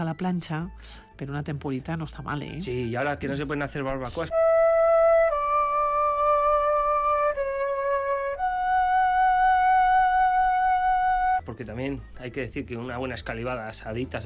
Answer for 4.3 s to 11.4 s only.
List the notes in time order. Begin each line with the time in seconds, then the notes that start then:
4.30 E5
5.30 D5
7.34 C#5
8.36 F#5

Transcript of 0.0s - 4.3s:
a la plancha, pero una tempurita no está mal, ¿eh? Sí, y ahora que no se pueden hacer barbacoas,